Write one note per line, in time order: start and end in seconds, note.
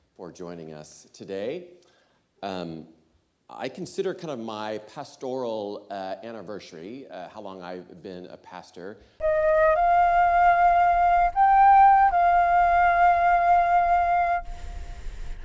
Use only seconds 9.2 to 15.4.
9.20 9.75 D#5
9.75 11.31 F5
11.34 12.11 G5
12.11 14.45 F5